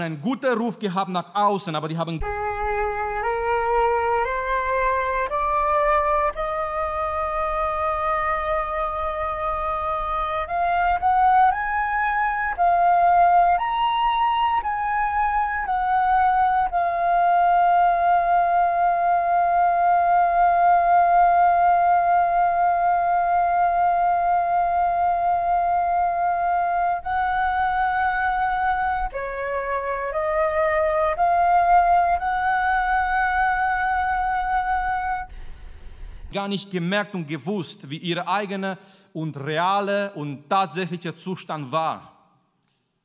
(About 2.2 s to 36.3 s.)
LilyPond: \new Staff \with { instrumentName = "flute" } { \time 4/4 \tempo 4 = 58 gis'4 ais'4 c''4 d''4 | dis''1 | f''8 fis''8 gis''4 f''4 ais''4 | gis''4 fis''4 f''2~ |
f''1~ | f''1 | fis''2 cis''4 dis''4 | f''4 fis''2. | }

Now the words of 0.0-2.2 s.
einen guten Ruf gehabt nach außen, aber die haben